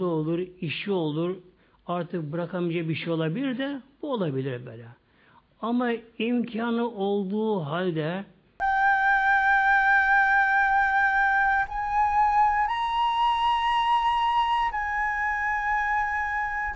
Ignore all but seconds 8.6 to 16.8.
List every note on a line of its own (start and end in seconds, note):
8.60 11.65 G5
11.68 12.67 G#5
12.67 14.70 A#5
14.71 16.74 G#5